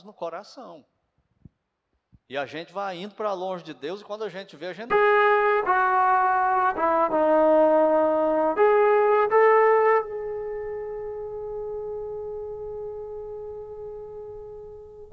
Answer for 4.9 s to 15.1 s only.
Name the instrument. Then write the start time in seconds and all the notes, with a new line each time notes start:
trombone
4.90 G#4
5.65 F#4
6.76 E4
7.11 D#4
8.56 G#4
9.30 A4
10.02 G#4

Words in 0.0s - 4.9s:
no coração. E a gente vai indo para longe de Deus, e quando a gente vê, a gente